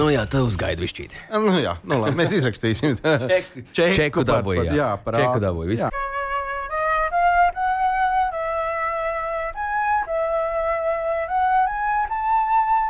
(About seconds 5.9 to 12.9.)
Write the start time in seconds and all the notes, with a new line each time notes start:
5.91 C#5
6.69 D#5
7.11 F5
7.53 F#5
8.31 E5
9.54 G#5
10.06 E5
11.27 F#5
11.66 G#5
12.09 A5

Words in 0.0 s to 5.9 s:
Nu, jā, tev uzgaida višķīt. Nu, jā, nu, labi, mēs izrakstīsim Čeku, Čeku par- dabūju, jā. jā, par Čeku dabūju, viss jā.